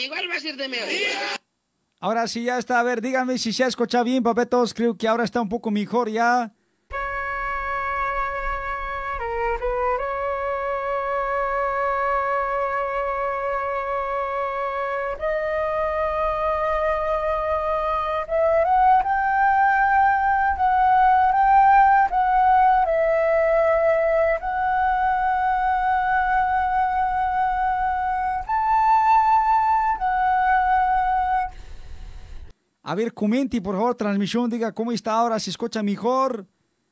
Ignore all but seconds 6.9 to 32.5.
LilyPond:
\new Staff \with { instrumentName = "flute" } { \time 4/4 \tempo 4 = 78 cis''2. ais'8 b'8 | cis''1~ | cis''2~ cis''8. dis''4~ dis''16~ | dis''2~ dis''8. e''8 fis''8 g''16~ |
g''4.~ g''16 fis''4 g''4 fis''16~ | fis''8. e''2 fis''4~ fis''16~ | fis''1 | a''2 fis''2 | }